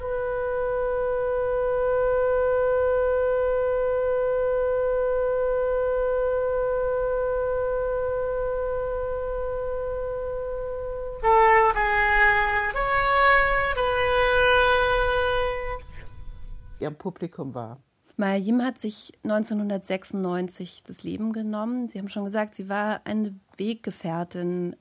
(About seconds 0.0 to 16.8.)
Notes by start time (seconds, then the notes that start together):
0.00 B4
11.22 A4
11.74 G#4
12.74 C#5
13.76 B4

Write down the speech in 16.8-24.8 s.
ihrem Publikum war. Maya Yim hat sich 1996 das Leben genommen. Sie haben schon gesagt, sie war eine Weggefährtin.